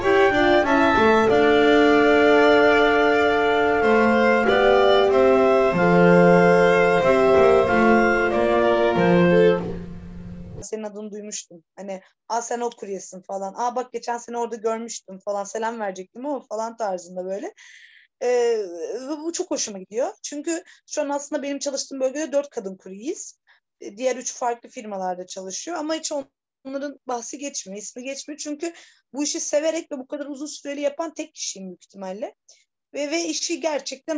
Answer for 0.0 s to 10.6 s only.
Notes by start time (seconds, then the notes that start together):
0.00 E4 G4 C#5 G5
0.30 D4 F4 D5
0.63 C#4 E4 E5 A5
0.96 A3 A4
1.28 D4 D5 F5
3.82 A3 C5
4.47 B3 G4 D5
5.09 C4 C5 E5
5.73 F3 A4 F5
7.02 C4 G4 E5
7.36 A#3
7.66 A3 F4 F5
8.30 A#3 D5
8.61 A#4
8.96 F3 C5
9.30 A4